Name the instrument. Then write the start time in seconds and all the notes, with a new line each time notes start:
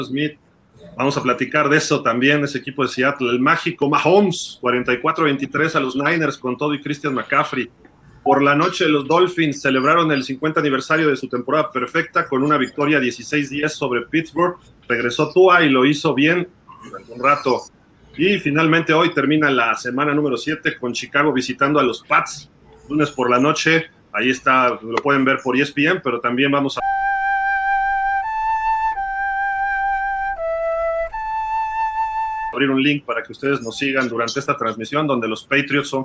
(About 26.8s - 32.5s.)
flute
26.80 G5
28.23 A5
28.94 G5
30.36 E5
31.11 A5